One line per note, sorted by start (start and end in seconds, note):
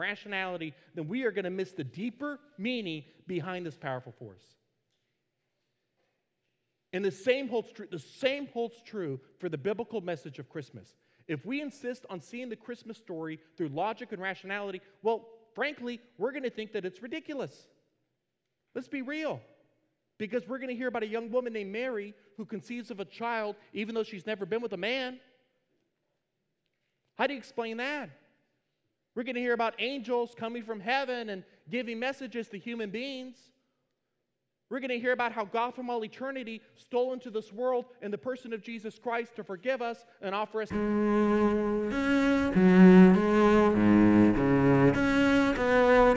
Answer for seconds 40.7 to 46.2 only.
40.72 41.91 G#3
41.91 42.52 C#4
42.55 43.14 F#3
43.14 43.74 G#3
43.74 44.34 G#2
44.36 44.94 C#3
44.94 45.55 C#4
45.56 46.16 B3